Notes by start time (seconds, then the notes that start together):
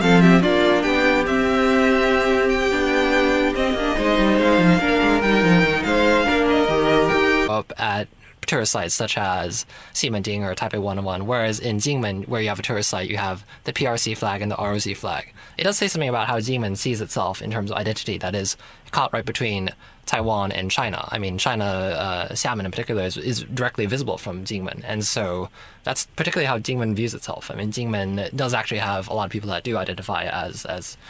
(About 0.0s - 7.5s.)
0.00 F3 C4 A4 F5
0.21 G4 E5
0.41 A#3 D4 F4 D5
0.82 B3 G4 G5
1.26 C4 E5
2.48 G5
2.71 B3 D4
3.54 C4 D#5
3.73 A#3 D4
3.97 G#3 D#4 C5
4.18 G3
4.37 G#3 F5
4.58 F3
4.78 A#3 D4 A#4
5.01 G#3
5.21 G3 D#4 G5
5.42 F3
5.62 D#3
5.82 G#3 C5 F5
6.24 A#3 D4 A#4
6.50 D#5
6.68 D#3 G4
7.07 D#4 G5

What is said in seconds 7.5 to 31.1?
up at tourist sites such as Ximending or Taipei 101, whereas in Jinmen, where you have a tourist site, you have the PRC flag and the ROC flag. It does say something about how Jinmen sees itself in terms of identity that is caught right between Taiwan and China. I mean, China, uh, Xiamen in particular, is, is directly visible from Jinmen, and so that's particularly how Jinmen views itself. I mean, Jinmen does actually have a lot of people that do identify as as